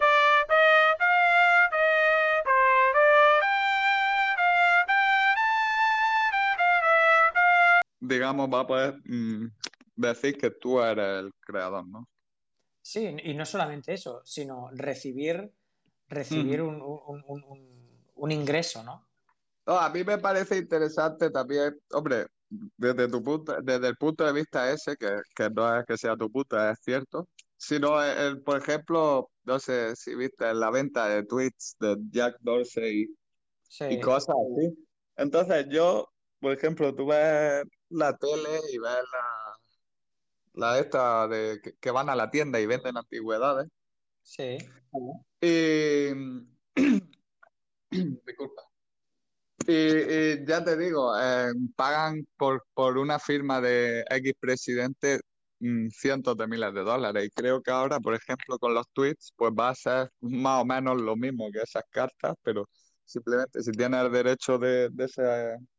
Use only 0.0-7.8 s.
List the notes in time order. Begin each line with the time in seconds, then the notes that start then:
0.00 D5
0.49 D#5
0.99 F5
1.71 D#5
2.45 C5
2.93 D5
3.41 G5
4.36 F5
4.87 G5
5.36 A5
6.32 G5
6.58 F5
6.81 E5
7.34 F5